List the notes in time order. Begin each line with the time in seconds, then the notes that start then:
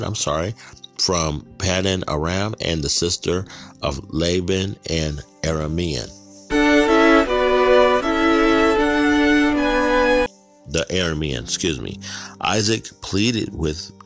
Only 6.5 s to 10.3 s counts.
6.50 D4 A4 F#5
6.86 C#4 E4 E5
7.25 B3 F#4 B4 D5
8.00 C#4 E4 A4 E5
8.76 D4 F#5
9.52 B3 B4 G#5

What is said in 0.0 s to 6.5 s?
I'm sorry, from Paddan Aram, and the sister of Laban and Aramean